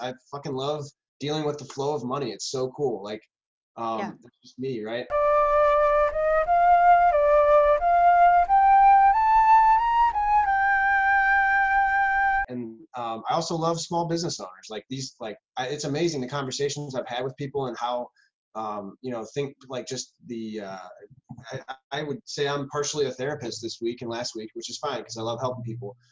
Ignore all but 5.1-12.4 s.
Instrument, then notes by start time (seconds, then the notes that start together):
flute
5.10 D5
6.11 D#5
6.45 F5
7.11 D5
7.79 F5
8.47 G5
9.12 A5
9.77 A#5
10.13 G#5
10.45 G5